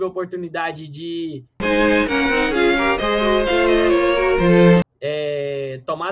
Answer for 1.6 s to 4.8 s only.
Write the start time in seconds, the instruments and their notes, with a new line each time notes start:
1.60 cello G#3, viola D#4, violin C5 G#5
2.06 cello A#3, viola C#4, violin A#4 F#5
2.29 cello C4, viola D#4
2.49 cello C#4, viola F4, violin G#4 F5
2.76 viola G4, violin A#4
2.97 cello G#3, viola G#4, violin C5 D#5
3.21 viola F#4
3.46 cello A3, viola F4, violin F5
3.67 violin D#5
3.88 cello A#3, violin C#5
4.13 viola F#4, violin A#4
4.38 cello F3, viola F4, violin C5
4.48 violin A4
4.75 viola D#4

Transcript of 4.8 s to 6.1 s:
é, tomar